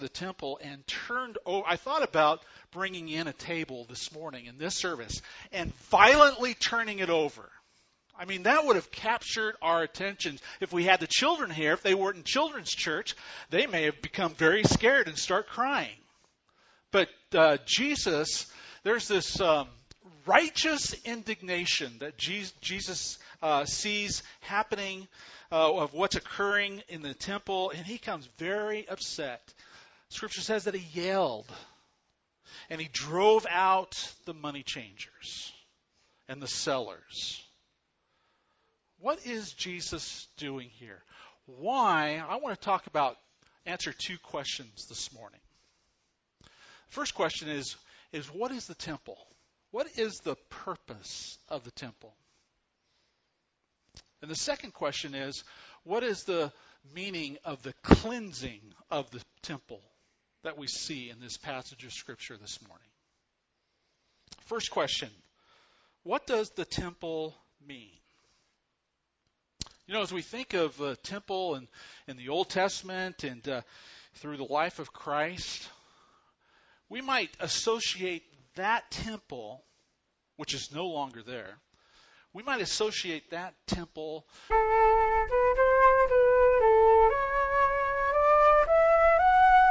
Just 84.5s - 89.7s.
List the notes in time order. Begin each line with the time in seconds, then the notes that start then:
84.50 A4
85.29 B4
85.56 C5
86.09 B4
86.60 A4
87.09 C#5
88.13 D5
88.66 E5
89.19 F#5